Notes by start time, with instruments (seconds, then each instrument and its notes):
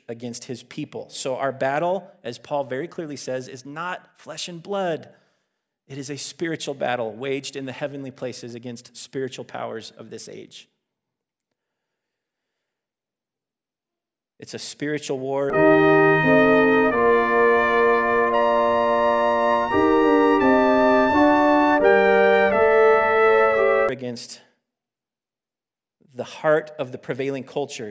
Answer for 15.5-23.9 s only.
15.50 tuba D#3, trombone D#4, horn G4, trumpet D#5
16.23 tuba C4, horn A4
16.91 tuba A#3, trombone F4, horn A#4, trumpet D5
18.29 horn D5, trumpet A#5
19.70 tuba D#4, trombone G4, horn A#4
20.04 tuba D4
20.40 tuba C4, horn D#5, trumpet A5
21.10 tuba D4, trombone F#4, horn D5
21.80 tuba G3, trombone A#4, trumpet G5
22.50 tuba A3, trombone A4, trumpet E5
23.23 horn C#5
23.56 trombone G4